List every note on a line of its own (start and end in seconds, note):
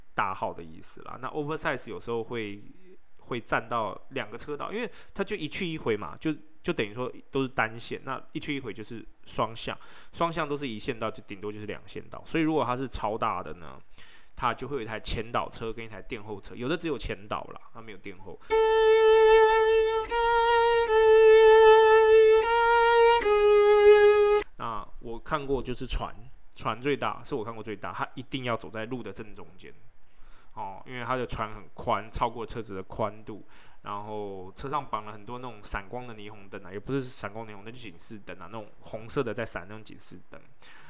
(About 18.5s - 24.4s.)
18.50 20.05 A4
20.09 20.87 A#4
20.87 22.43 A4
22.43 23.22 A#4
23.22 24.41 G#4